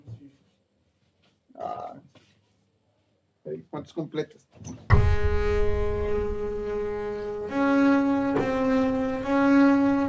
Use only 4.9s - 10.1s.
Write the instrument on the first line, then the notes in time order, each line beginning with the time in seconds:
double bass
4.90 G#3
7.49 C#4
8.38 C4
9.23 C#4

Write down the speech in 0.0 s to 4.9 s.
ah, ¿Cuántos completos?